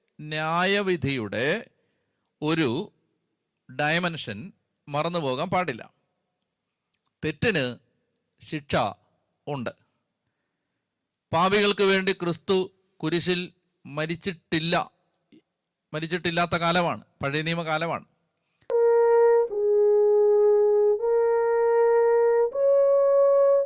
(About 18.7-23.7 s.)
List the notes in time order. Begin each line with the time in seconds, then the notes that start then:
18.70 A#4
19.50 G#4
20.99 A#4
22.52 C#5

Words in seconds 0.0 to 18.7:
ന്യായവിധിയുടെ ഒരു ഡയമെൻഷൻ മറന്നു പോകാൻ പാടില്ല. തെറ്റിന് ശിക്ഷ ഉണ്ട്. പാപികൾക്ക് വേണ്ടി ക്രിസ്തു കുരിശിൽ മരിച്ചിട്ടില്ല. മരിച്ചിട്ടില്ലാത്ത കാലമാണ്. പഴയ നിയമ കാലമാണ്